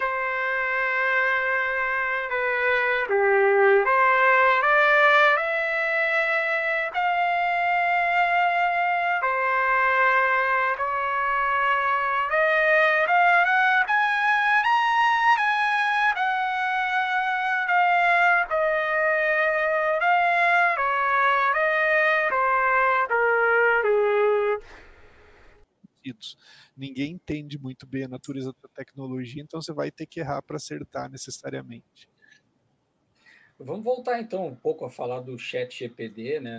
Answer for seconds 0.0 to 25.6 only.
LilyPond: \new Staff \with { instrumentName = "trumpet" } { \time 4/4 \tempo 4 = 78 c''2. b'4 | g'4 c''4 d''4 e''4~ | e''4 f''2. | c''2 cis''2 |
dis''4 f''8 fis''8 gis''4 ais''4 | gis''4 fis''2 f''4 | dis''2 f''4 cis''4 | dis''4 c''4 ais'4 gis'4 | }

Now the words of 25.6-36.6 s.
cometidos. Ninguém entende muito bem a natureza da tecnologia, então você vai ter que errar para acertar necessariamente. Vamos voltar então um pouco a falar do Chat GPD, né?